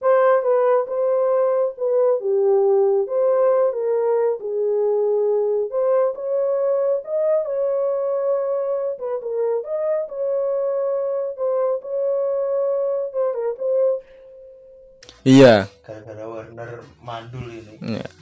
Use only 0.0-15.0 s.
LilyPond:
\new Staff \with { instrumentName = "horn" } { \time 4/4 \tempo 4 = 137 c''4 b'4 c''2 | b'4 g'2 c''4~ | c''8 ais'4. gis'2~ | gis'4 c''4 cis''2 |
dis''4 cis''2.~ | cis''8 b'8 ais'4 dis''4 cis''4~ | cis''2 c''4 cis''4~ | cis''2 c''8 ais'8 c''4 | }